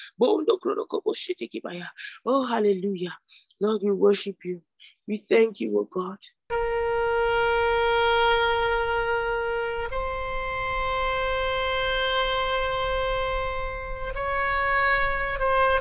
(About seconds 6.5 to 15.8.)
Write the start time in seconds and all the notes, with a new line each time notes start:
6.50 A#4
9.91 C5
14.14 C#5
15.39 C5